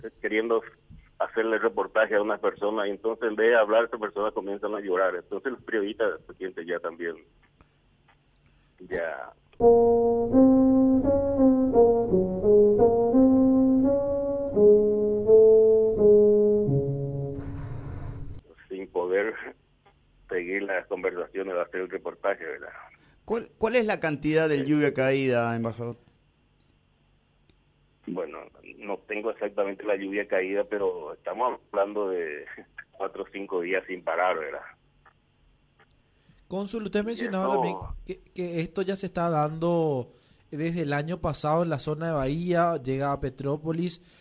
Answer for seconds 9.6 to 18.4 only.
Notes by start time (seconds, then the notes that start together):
9.60 A#3
10.32 C4
11.04 C#4
11.36 C4
11.73 A#3
12.10 F#3
12.42 G#3
12.78 A#3
13.12 C4
13.83 C#4
14.54 G#3
15.25 A3
15.97 G#3
16.66 C#3